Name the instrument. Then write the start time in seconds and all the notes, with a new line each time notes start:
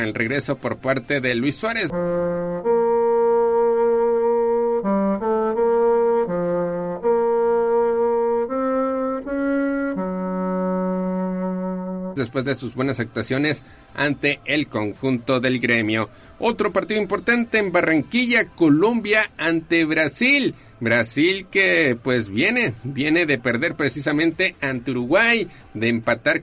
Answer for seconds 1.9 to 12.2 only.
bassoon
1.90 F3
2.63 A#3
4.82 G3
5.19 A3
5.54 A#3
6.26 F3
7.02 A#3
8.48 C4
9.25 C#4
9.95 F#3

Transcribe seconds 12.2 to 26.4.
después de sus buenas actuaciones ante el conjunto del gremio. Otro partido importante en Barranquilla, Colombia ante Brasil. Brasil que pues viene, viene de perder precisamente ante Uruguay, de empatar